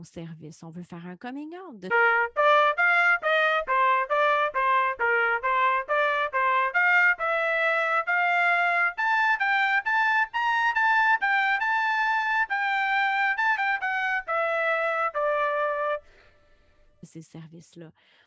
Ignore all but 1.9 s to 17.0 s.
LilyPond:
\new Staff \with { instrumentName = "trumpet" } { \time 4/4 \tempo 4 = 136 ais'4 d''4 f''4 dis''4 | c''4 d''4 c''4 ais'4 | c''4 d''4 c''4 f''4 | e''2 f''2 |
a''4 g''4 a''4 ais''4 | a''4 g''4 a''2 | g''2 a''8 g''8 fis''4 | e''2 d''2 | }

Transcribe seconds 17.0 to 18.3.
ces services-là.